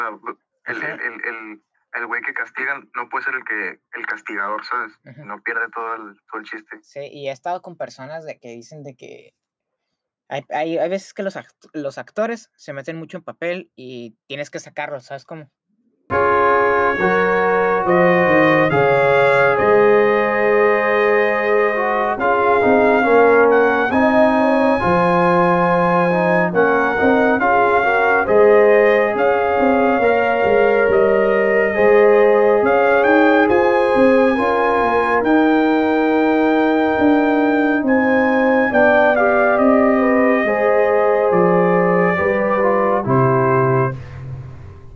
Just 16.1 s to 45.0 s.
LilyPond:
<<
  \new Staff \with { instrumentName = "trumpet" } { \time 4/4 \tempo 4 = 69 cis''2 dis''4 f''4 | dis''2. f''4~ | f''8 fis''8 gis''2. | fis''4 f''4 dis''4 f''4~ |
f''4 dis''2 f''8 g''8 | gis''2 g''2~ | g''4 gis''4 g''8 f''8 dis''4~ | dis''4 d''2 c''4 | }
  \new Staff \with { instrumentName = "horn" } { \time 4/4 gis'4 ais'4 c''4 cis''4 | c''2. gis'4 | ais'4 dis''8 cis''8 c''2 | ais'4 gis'8 ais'8 c''4 cis''4~ |
cis''2 c''4 cis''4 | c''4 ais'2.~ | ais'4 c''4 d''4. b'8 | c''2 b'4 g'4 | }
  \new Staff \with { instrumentName = "trombone" } { \time 4/4 f'4 fis'2 gis'4~ | gis'2~ gis'8 fis'8 f'8 dis'8 | cis'4 dis'4 f'4. dis'8 | cis'8 dis'8 f'8 fis'8 gis'2 |
ais'2 gis'2~ | gis'4 f'4 dis'2~ | dis'2 d'8 g'4. | gis'2 g'8 f'8 e'4 | }
  \new Staff \with { instrumentName = "tuba" } { \time 4/4 cis'4 fis4 f8 dis8 cis4 | gis2. cis'8 c'8 | ais4 c'4 f2 | ais8 c'8 cis'4 gis4 cis'8 c'8 |
ais8 gis8 g4 gis4 cis'8 dis'8 | f'8 c'8 cis'8 ais8 dis'2 | d'4 c'4 b4 c'4 | gis4 f4 g4 c4 | }
>>